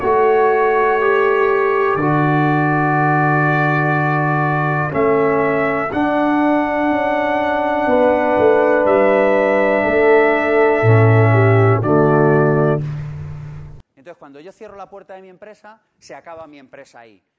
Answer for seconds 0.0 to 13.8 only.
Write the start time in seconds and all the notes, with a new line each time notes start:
0.00 A3 F#4 A4 C#5
1.00 G4
1.95 D3 F#4 D5
4.90 A3 C#4 E5
5.92 D4 F#5
6.90 C#4
7.86 B3 B4
8.38 A3
8.85 G3 E5
9.83 A3 A4
10.82 A2 C#4
11.32 G4
11.81 D3 A3 F#4 D5